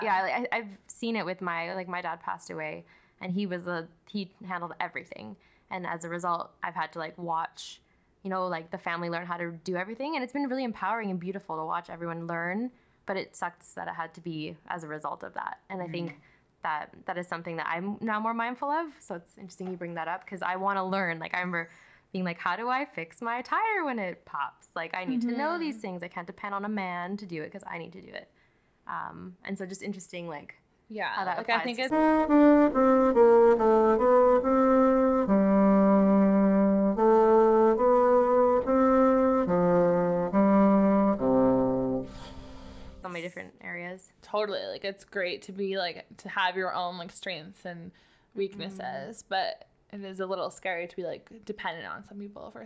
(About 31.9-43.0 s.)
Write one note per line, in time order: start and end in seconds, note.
31.90 32.27 D#4
32.27 32.70 D4
32.73 33.14 C4
33.14 33.56 A#3
33.57 33.97 A3
33.97 34.40 B3
34.42 35.26 C4
35.26 36.95 G3
36.95 37.76 A3
37.76 38.61 B3
38.65 39.46 C4
39.46 40.30 F3
40.31 41.16 G3
41.17 42.01 C3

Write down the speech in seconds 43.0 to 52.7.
so many different areas. totally like it's great to be like to have your own like strengths and weaknesses but it is a little scary to be like dependent on some people for